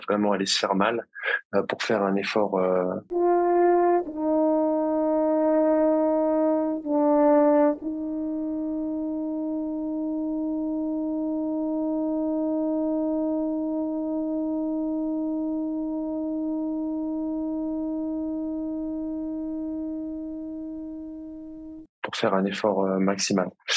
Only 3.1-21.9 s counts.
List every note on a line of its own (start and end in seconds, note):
3.10 4.04 F4
4.05 6.83 D#4
6.83 7.77 D4
7.81 21.86 D#4